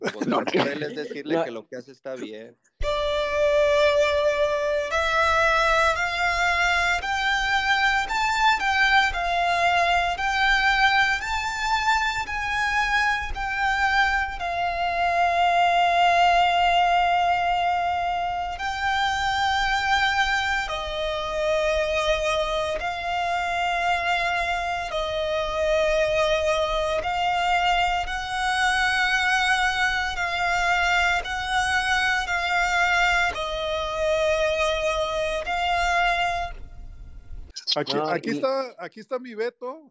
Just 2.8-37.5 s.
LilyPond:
\new Staff \with { instrumentName = "violin" } { \time 4/4 \tempo 4 = 57 d''2 e''4 f''4 | g''4 a''8 g''8 f''4 g''4 | a''4 gis''4 g''4 f''4~ | f''2. g''4~ |
g''4 dis''2 f''4~ | f''4 dis''2 f''4 | fis''2 f''4 fis''4 | f''4 dis''2 f''4 | }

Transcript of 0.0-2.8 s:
Votar por él es decirle No. que lo que hace está bien.